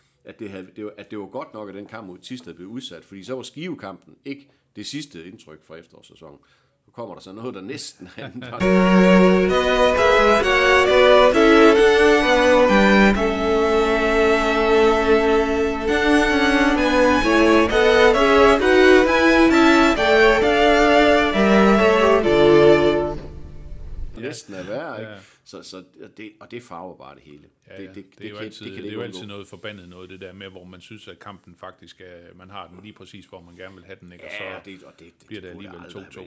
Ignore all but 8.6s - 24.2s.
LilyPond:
<<
  \new Staff \with { instrumentName = "violin" } { \time 4/4 \tempo 4 = 132 cis''2 dis''4 e''4 | fis''4 d''4 e''4 fis''4~ | fis''4 g''4 e''2~ | e''1 |
fis''2 gis''2 | fis''4 e''4 fis''4 gis''4 | a''4 g''4 f''2 | e''2 d''2 | }
  \new Staff \with { instrumentName = "violin" } { \time 4/4 ais'2 b'2 | cis''4 b'4 a'2 | b'2 a'2~ | a'1~ |
a'2 b'4 cis''4 | dis''4 cis''4 b'2 | e''4 d''8 cis''8 d''2~ | d''4 cis''4 a'2 | }
  \new Staff \with { instrumentName = "viola" } { \time 4/4 fis'2. gis'4 | fis'2 e'4 d'4~ | d'2 cis'2~ | cis'1 |
d'2. e'4 | a'4 gis'4 fis'4 e'4~ | e'4 a'2. | ais'4 a'8 g'8 f'2 | }
  \new Staff \with { instrumentName = "cello" } { \time 4/4 fis2 b4 ais8 gis8 | ais4 b4 cis'4 d'4 | b4 g4 a2~ | a1 |
d'4 cis'4 b4 a4 | b4 cis'4 dis'4 e'4 | cis'4 a4 d'2 | g4 a4 d2 | }
>>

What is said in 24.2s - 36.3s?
næsten er værre, ikke? Ja. Så, så det, og det farver bare det hele. Ja, ja. Det, det, det, er jo kan- altid, det, kan det er jo ikke altid undgå. noget forbandet noget, det der med, hvor man synes, at kampen faktisk er, man har den lige præcis, hvor man gerne vil have den, ikke? Og Ja, så, det, og det, det, bliver det burde alligevel aldrig have 2-2, været